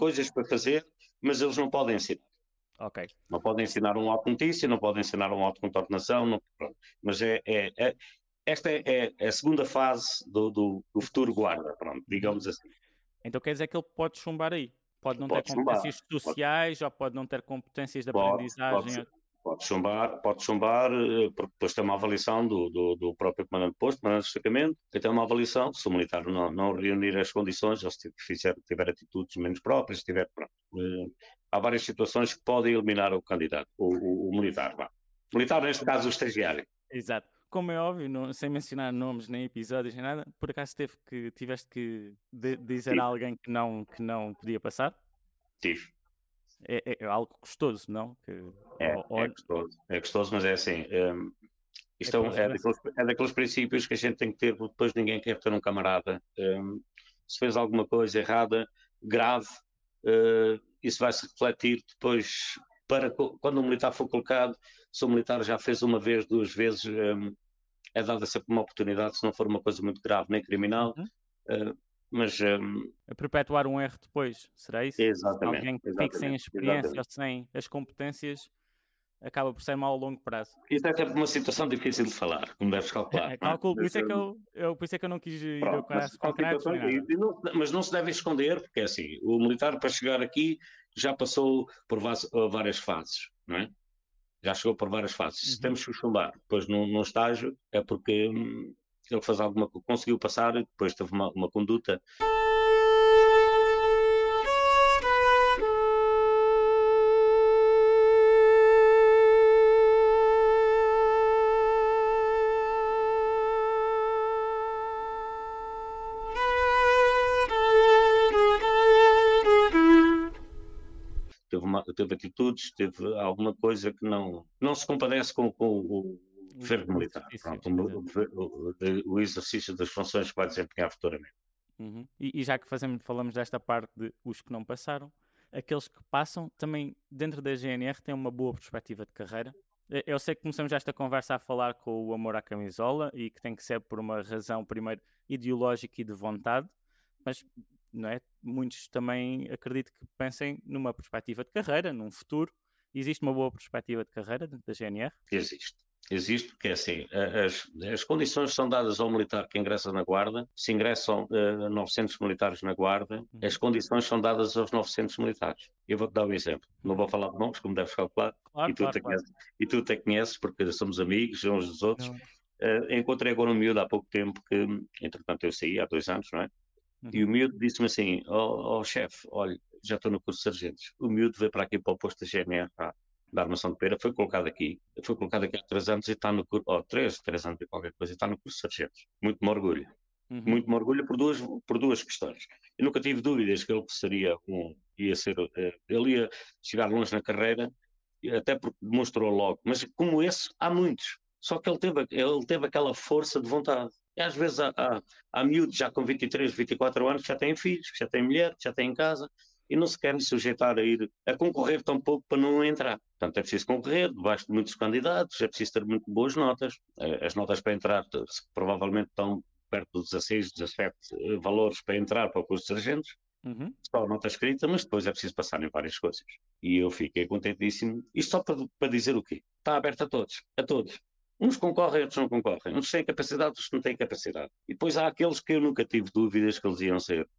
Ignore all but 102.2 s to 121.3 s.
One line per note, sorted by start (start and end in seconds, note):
102.20 104.45 A4
104.45 105.01 C#5
105.01 105.58 B4
105.60 116.35 A4
116.35 117.48 B4
117.49 118.32 A4
118.32 118.60 G#4
118.61 119.44 A4
119.44 119.72 G#4
119.73 120.29 E4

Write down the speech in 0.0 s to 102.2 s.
coisas para fazer, mas eles não podem ensinar. Ok. Não podem ensinar um auto notícia, não podem ensinar um auto contornação, não, mas é, é, é, esta é, é, a segunda fase do, do, do futuro guarda, pronto, digamos assim. Então quer dizer que ele pode chumbar aí? Pode não pode ter competências chumbar. sociais pode. ou pode não ter competências de pode, aprendizagem? Pode, chumbar, pode chumbar, eh, porque depois tem uma avaliação do, do, do próprio comandante de posto, comandante de destacamento, que tem uma avaliação, se o militar não, não reunir as condições, ou se tiver, tiver atitudes menos próprias, se tiver, pronto. Eh, há várias situações que podem eliminar o candidato, o, o, o militar, vá. Militar, neste caso, o estagiário. Exato como é óbvio, não, sem mencionar nomes nem episódios nem nada, por acaso teve que, tiveste que de, dizer Sim. a alguém que não, que não podia passar? Tive. É, é, é algo gostoso, não? Que, é, ou, é, gostoso, é gostoso, mas é assim. Um, isto é, é, daqueles, é, daqueles, princípios que a gente tem que ter, depois ninguém quer ter um camarada. Um, se fez alguma coisa errada, grave, uh, isso vai se refletir depois para quando o militar for colocado, se o militar já fez uma vez, duas vezes, um, é dada sempre uma oportunidade, se não for uma coisa muito grave nem criminal, uhum. uh, mas um, a perpetuar um erro depois, será isso? Exatamente. Alguém que fique sem a experiência ou sem as competências acaba por ser mau a longo prazo. Isso é sempre uma situação difícil de falar, como deves calcular. É, calculo, por isso é que hum, eu, eu, por isso é que eu não quis ir Pronto, ao caso concreto. mas não se deve esconder, porque é assim, o militar para chegar aqui já passou por várias fases, não é? Já chegou por várias fases. Se Uhum. temos que chumbar depois num, num estágio, é porque hum, ele faz alguma co- conseguiu passar, e depois teve uma, uma conduta,